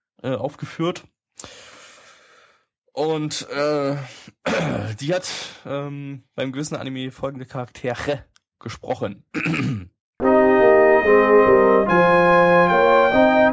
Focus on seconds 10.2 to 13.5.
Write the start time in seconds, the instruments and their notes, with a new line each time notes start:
10.20 tuba C4, trombone D#4, horn G4, trumpet D#5
10.60 tuba A#3
11.02 tuba G#3, trombone C4, horn G#4
11.44 tuba G3, horn A#4
11.85 tuba F3, trombone F4, horn C5, trumpet G#5
12.68 tuba A#3, horn C#5, trumpet G5
13.11 tuba C4, trombone D#4, horn D#5